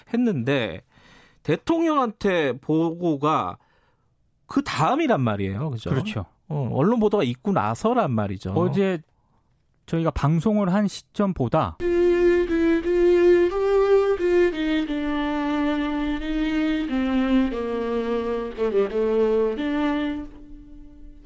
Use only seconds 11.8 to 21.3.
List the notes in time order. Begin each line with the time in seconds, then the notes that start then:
11.80 F4
12.48 E4
12.84 F4
13.50 G4
14.18 F4
14.52 D#4
14.87 D4
16.20 D#4
16.88 C4
17.52 A#3
18.57 A3
18.72 G3
18.90 A3
19.57 D4